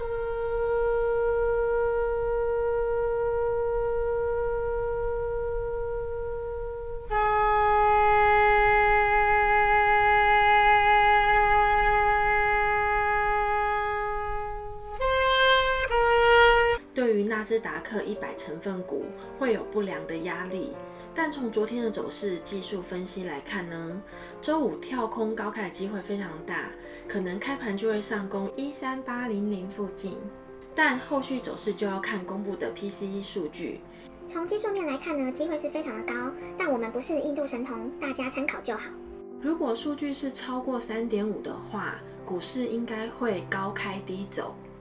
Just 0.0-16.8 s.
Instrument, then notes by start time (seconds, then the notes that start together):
oboe
0.00 A#4
7.09 G#4
14.99 C5
15.89 A#4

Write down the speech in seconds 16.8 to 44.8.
对于纳斯达克一百成分股会有不良的压力。但从昨天的走势技术分析来看呢，周五跳空高开的机会非常大，可能开盘就会上攻一三八零零附近。但后续走势就要看公布的 PCE 数据。从技术面来看呢，机会是非常的高，但我们不是印度神童，大家参考就好。如果数据是超过三点五的话，股市应该会高开低走，